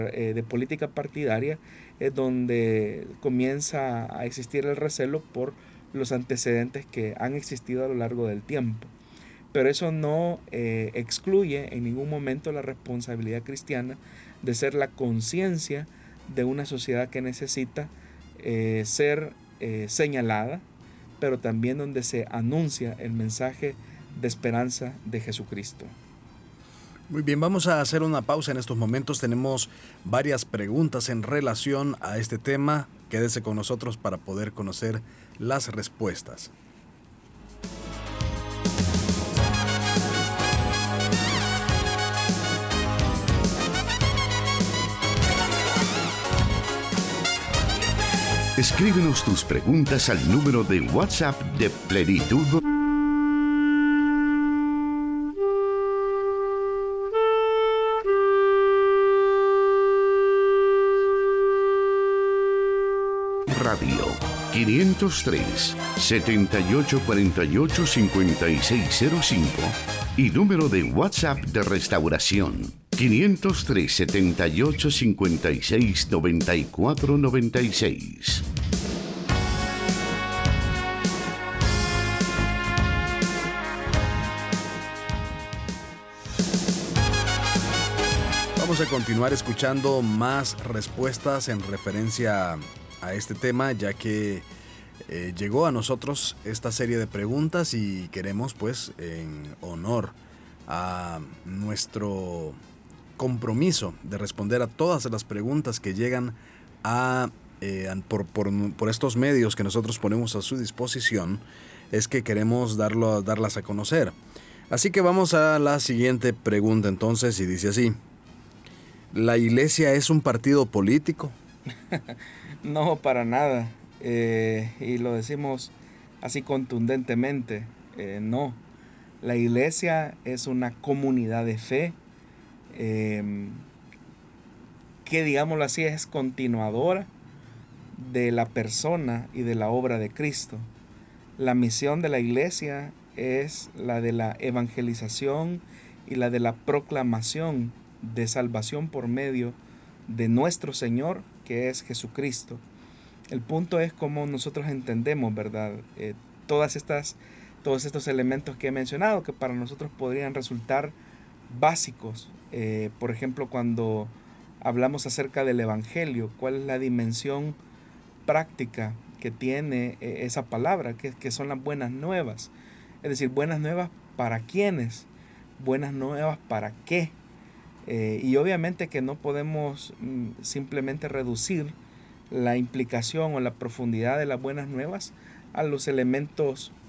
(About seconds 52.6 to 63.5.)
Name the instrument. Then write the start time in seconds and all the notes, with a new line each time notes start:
clarinet
52.60 D4
55.33 G4
57.11 A4
58.03 G4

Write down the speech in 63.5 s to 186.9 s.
Radio 503 7848 5605 y número de WhatsApp de restauración 503 78 56 94 96. Vamos a continuar escuchando más respuestas en referencia a este tema, ya que eh, llegó a nosotros esta serie de preguntas y queremos pues en honor a nuestro compromiso de responder a todas las preguntas que llegan a, eh, por, por, estos medios que nosotros ponemos a su disposición, es que queremos darlo, darlas a conocer. Así que vamos a la siguiente pregunta entonces y dice así, ¿la iglesia es un partido político? No, para nada. Eh, y lo decimos así contundentemente. Eh, no. La iglesia es una comunidad de fe em, que, digámoslo así, es continuadora de la persona y de la obra de Cristo. La misión de la iglesia es la de la evangelización y la de la proclamación de salvación por medio de nuestro Señor que es Jesucristo. El punto es cómo nosotros entendemos, ¿verdad? Eh, todas estas, todos estos elementos que he mencionado que para nosotros podrían resultar básicos. Eh, por ejemplo, cuando hablamos acerca del Evangelio, cuál es la dimensión práctica que tiene eh, esa palabra, que, que son las buenas nuevas. Es decir, buenas nuevas para quiénes, buenas nuevas para qué. Eh, y obviamente que no podemos mm, simplemente reducir la implicación o la profundidad de las buenas nuevas a los elementos